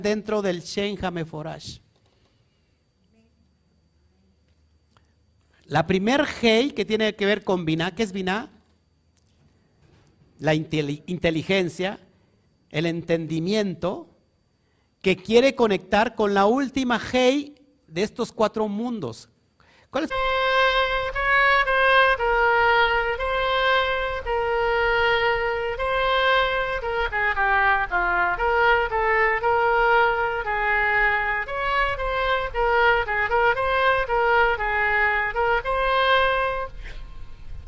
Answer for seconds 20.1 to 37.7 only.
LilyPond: \new Staff \with { instrumentName = "oboe" } { \time 4/4 \tempo 4 = 116 c''2 cis''4 c''4 | ais'2 c''2 | ais'2. c''4~ | c''4 ais'8 gis'8 g'4 f'4 |
ais'4 a'4 ais'2 | gis'2 cis''4 c''4 | ais'4 gis'8 ais'8 c''4 ais'4 | gis'4. ais'8 c''2 | }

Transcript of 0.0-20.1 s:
dentro del Shen Hameforash. La primer Hei que tiene que ver con Binah, ¿qué es Binah? La inteligencia, el entendimiento, que quiere conectar con la última Hei de estos cuatro mundos. ¿Cuáles